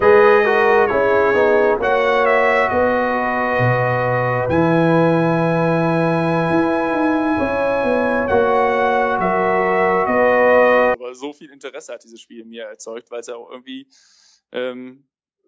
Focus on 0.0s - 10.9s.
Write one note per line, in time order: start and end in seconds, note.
0.00 0.88 G#3
0.00 0.45 G#4
0.00 0.42 B4
0.00 0.87 D#5
0.44 0.89 F#4
0.44 0.88 A#4
0.87 1.34 C#4
0.87 1.34 E4
0.87 1.80 G#4
0.87 1.76 C#5
1.34 1.78 B3
1.34 1.79 D#4
1.79 2.68 A#3
1.79 4.50 F#4
1.79 2.69 C#5
1.79 2.25 F#5
2.25 2.68 E5
2.68 3.59 B3
2.68 7.37 B4
2.68 4.48 D#5
3.59 4.48 B2
4.48 6.50 E3
4.48 8.29 E4
4.48 8.28 G#5
6.50 6.92 E4
6.92 7.37 D#4
7.37 7.83 C#4
7.37 9.16 C#5
7.83 8.28 B3
8.28 9.18 A#3
8.28 10.94 F#4
8.28 9.17 F#5
9.18 10.06 F#3
9.18 10.07 A#4
9.18 10.06 E5
10.06 10.94 B3
10.06 10.94 B4
10.06 10.94 D#5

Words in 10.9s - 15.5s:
Aber so viel Interesse hat dieses Spiel mir erzeugt, weil es ja auch irgendwie, ähm,